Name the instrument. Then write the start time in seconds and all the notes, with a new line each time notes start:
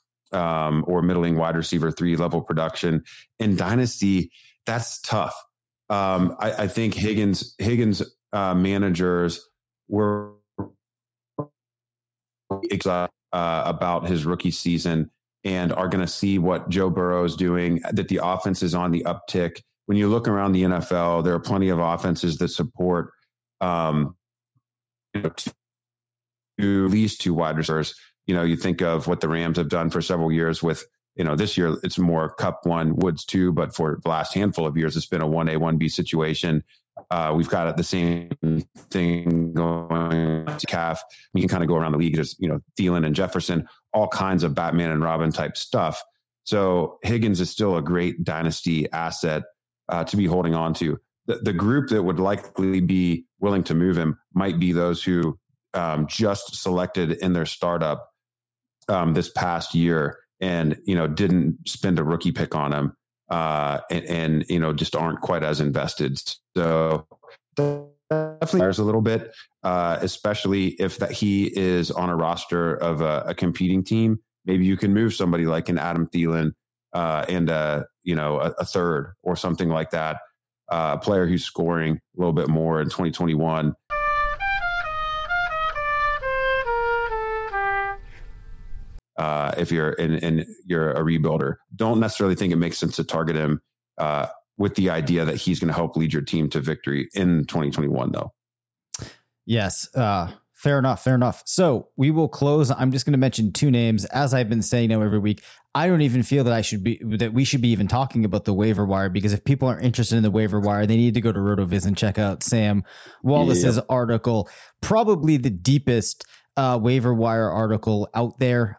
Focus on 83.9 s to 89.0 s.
oboe
83.90 D5
84.39 G5
84.60 F5
84.83 D#5
85.28 F5
85.49 D#5
85.74 D5
86.21 C5
86.65 A#4
87.09 A4
87.51 G4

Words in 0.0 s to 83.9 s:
um, or middling wide receiver three level production. In dynasty, that's tough. Um, I, I, think Higgins Higgins uh, managers were uh, about his rookie season and are going to see what Joe Burrow is doing. That the offense is on the uptick. When you look around the NFL, there are plenty of offenses that support um, you know, two, at least two wide receivers you know, you think of what the Rams have done for several years with, you know, this year it's more Kupp one, Woods two, but for the last handful of years, it's been a 1A, 1B situation. Uh, we've got the same thing going to calf. You can kind of go around the league. There's, you know, Thielen and Jefferson, all kinds of Batman and Robin type stuff. So Higgins is still a great dynasty asset uh, to be holding on to. The, the, group that would likely be willing to move him might be those who um, just selected in their startup um, this past year and you know didn't spend a rookie pick on him uh, and, and, you know just aren't quite as invested. So definitely a little bit, uh, especially if that he is on a roster of a, a, competing team. Maybe you can move somebody like an Adam Thielen uh, and a you know a, a, third or something like that. Uh, a player who's scoring a little bit more in 2021.